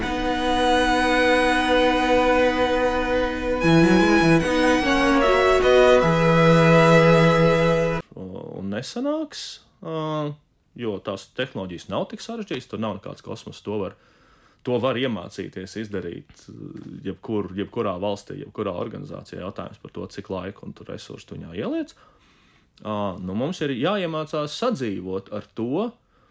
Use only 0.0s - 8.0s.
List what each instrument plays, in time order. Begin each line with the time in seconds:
0.00 cello B3, viola D#4, violin B4 F#5
3.60 cello E3, viola E4, violin G#5
3.83 cello F#3
4.00 cello G#3
4.21 cello E3
4.39 cello B3, viola D#4, violin F#5
4.79 cello A#3, viola C#4, violin C#5
5.20 viola F#4, violin E5
5.62 cello B3, violin B4 D#5
6.00 cello E3, viola G#4, violin E5